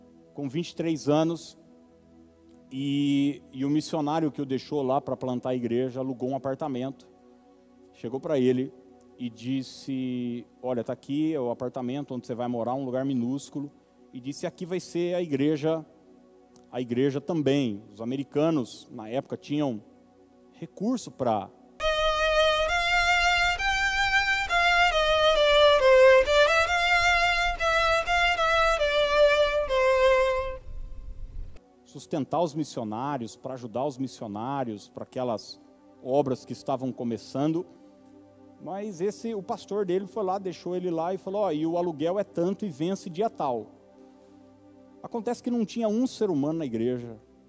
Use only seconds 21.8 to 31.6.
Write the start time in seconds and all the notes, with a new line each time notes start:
21.80 D#5
22.68 F5
23.58 G5
24.48 F5
24.91 D#5
25.35 D5
25.79 C5
26.26 D5
26.47 E5
26.66 F5
27.59 E5
28.06 F5
28.36 E5
28.78 D5
29.68 C5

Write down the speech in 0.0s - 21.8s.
com 23 anos, e, e o missionário que o deixou lá para plantar a igreja alugou um apartamento. Chegou para ele e disse: Olha, está aqui o apartamento onde você vai morar, um lugar minúsculo. E disse: Aqui vai ser a igreja, a igreja também. Os americanos, na época, tinham recurso para